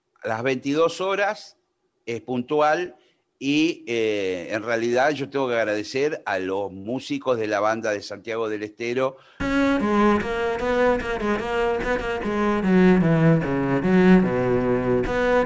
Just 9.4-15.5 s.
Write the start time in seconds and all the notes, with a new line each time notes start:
9.40 C#4
9.80 G#3
10.21 A#3
10.59 B3
11.01 A#3
11.20 G#3
11.39 A#3
11.83 B3
11.99 A#3
12.24 G#3
12.63 F#3
13.01 E3
13.44 C#3
13.83 F#3
14.23 B2
15.06 B3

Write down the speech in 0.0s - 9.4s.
A las 22 horas es puntual y eh, en realidad yo tengo que agradecer a los músicos de la banda de Santiago del Estero